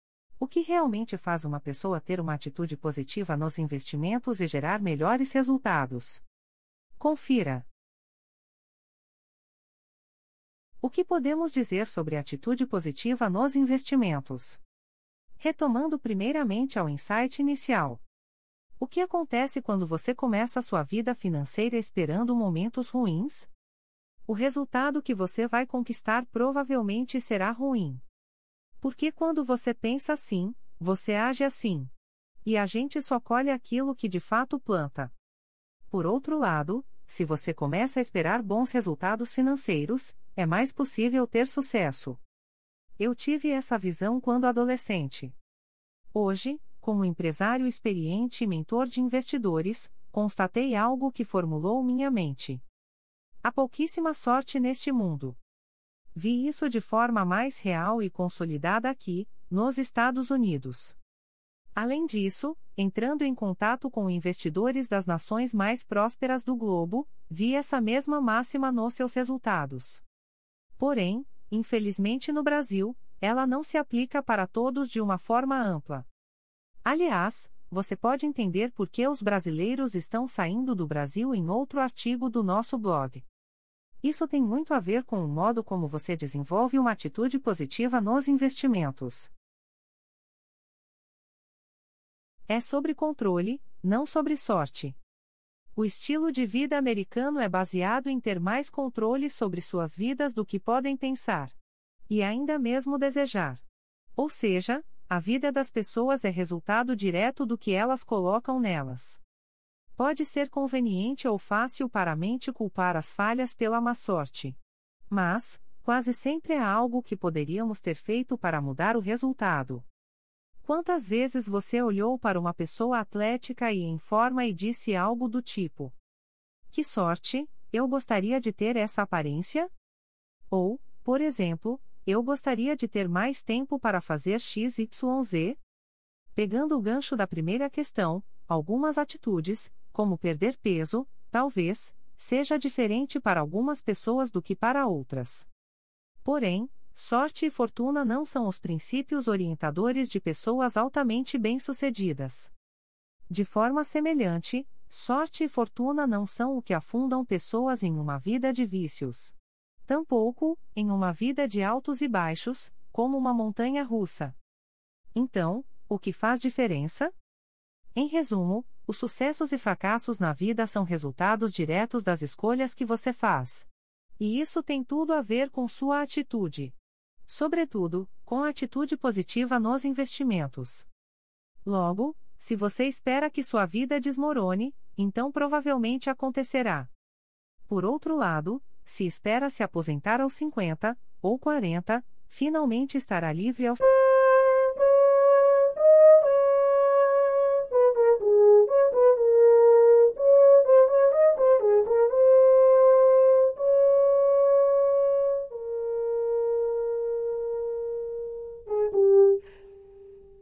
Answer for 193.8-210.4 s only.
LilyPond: \new Staff \with { instrumentName = "horn" } { \time 4/4 \tempo 4 = 123 c''2 cis''2 | dis''4 cis''2. | b'8 ais'8 gis'4 cis''8 b'8 ais'4~ | ais'4 cis''4 c''8 cis''8 dis''8 c''8 |
gis'8 ais'8 c''2. | cis''1 | ais'1~ | ais'2~ ais'8 gis'8 g'4 | }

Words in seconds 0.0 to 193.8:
O que realmente faz uma pessoa ter uma atitude positiva nos investimentos e gerar melhores resultados? Confira. O que podemos dizer sobre atitude positiva nos investimentos? Retomando primeiramente ao insight inicial. O que acontece quando você começa a sua vida financeira esperando momentos ruins? O resultado que você vai conquistar provavelmente será ruim. Porque quando você pensa assim, você age assim. E a gente só colhe aquilo que de fato planta. Por outro lado, se você começa a esperar bons resultados financeiros, é mais possível ter sucesso. Eu tive essa visão quando adolescente. Hoje, como empresário experiente e mentor de investidores, constatei algo que formulou minha mente. Há pouquíssima sorte neste mundo. Vi isso de forma mais real e consolidada aqui, nos Estados Unidos. Além disso, entrando em contato com investidores das nações mais prósperas do globo, vi essa mesma máxima nos seus resultados. Porém, infelizmente no Brasil, ela não se aplica para todos de uma forma ampla. Aliás, você pode entender por que os brasileiros estão saindo do Brasil em outro artigo do nosso blog. Isso tem muito a ver com o modo como você desenvolve uma atitude positiva nos investimentos. É sobre controle, não sobre sorte. O estilo de vida americano é baseado em ter mais controle sobre suas vidas do que podem pensar. E ainda mesmo desejar. Ou seja, a vida das pessoas é resultado direto do que elas colocam nelas. Pode ser conveniente ou fácil para a mente culpar as falhas pela má sorte. Mas, quase sempre há algo que poderíamos ter feito para mudar o resultado. Quantas vezes você olhou para uma pessoa atlética e em forma e disse algo do tipo: Que sorte, eu gostaria de ter essa aparência? Ou, por exemplo, eu gostaria de ter mais tempo para fazer XYZ? Pegando o gancho da primeira questão, algumas atitudes, como perder peso, talvez, seja diferente para algumas pessoas do que para outras. Porém, Sorte e fortuna não são os princípios orientadores de pessoas altamente bem-sucedidas. De forma semelhante, sorte e fortuna não são o que afundam pessoas em uma vida de vícios. Tampouco, em uma vida de altos e baixos, como uma montanha russa. Então, o que faz diferença? Em resumo, os sucessos e fracassos na vida são resultados diretos das escolhas que você faz. E isso tem tudo a ver com sua atitude sobretudo, com atitude positiva nos investimentos. Logo, se você espera que sua vida desmorone, então provavelmente acontecerá. Por outro lado, se espera se aposentar aos 50 ou 40, finalmente estará livre aos